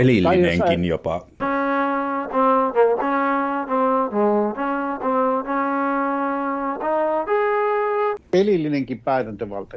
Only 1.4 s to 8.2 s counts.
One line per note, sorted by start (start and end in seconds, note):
1.40 2.29 C#4
2.31 2.73 C4
2.73 2.96 A#3
3.00 3.67 C#4
3.67 4.11 C4
4.11 4.55 G#3
4.55 5.00 C#4
5.02 5.44 C4
5.44 6.80 C#4
6.81 7.26 D#4
7.26 8.17 G#4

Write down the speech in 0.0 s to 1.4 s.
Pelillinenkin jopa.